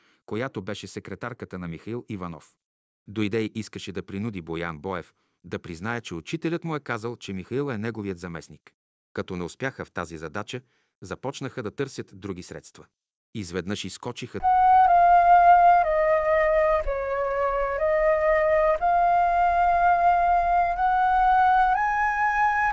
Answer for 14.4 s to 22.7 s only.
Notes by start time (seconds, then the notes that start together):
14.40 F#5
14.86 F5
15.83 D#5
16.85 C#5
17.78 D#5
18.79 F5
20.76 F#5
21.74 G#5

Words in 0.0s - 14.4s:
която беше секретарката на Михаил Иванов. Дойде и искаше да принуди Боян Боев да признае, че учителят му е казал, че Михаил е неговият заместник. Като не успяха в тази задача, започнаха да търсят други средства. Изведнъж изкочиха